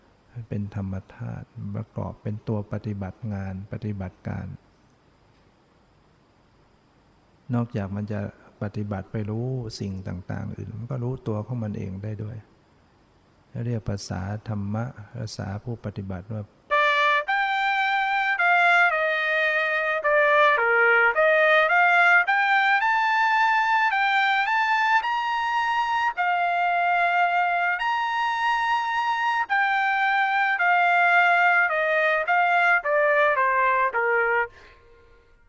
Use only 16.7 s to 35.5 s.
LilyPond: \new Staff \with { instrumentName = "trumpet" } { \time 4/4 \tempo 4 = 108 d''4 g''2 f''4 | dis''2 d''4 ais'4 | dis''4 f''4 g''4 a''4~ | a''4 g''4 a''4 ais''4~ |
ais''4 f''2. | ais''2. g''4~ | g''4 f''2 dis''4 | f''4 d''4 c''4 ais'4 | }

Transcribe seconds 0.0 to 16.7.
เป็นธรรมธาตุประกอบเป็นตัวปฏิบัติงานปฏิบัติการนอกจากมันจะปฏิบัติไปรู้สิ่งต่าง ๆ อื่น มันก็รู้ตัวของมันเองได้ด้วยเรียกภาษาธรรมะภาษาผู้ปฏิบัติว่า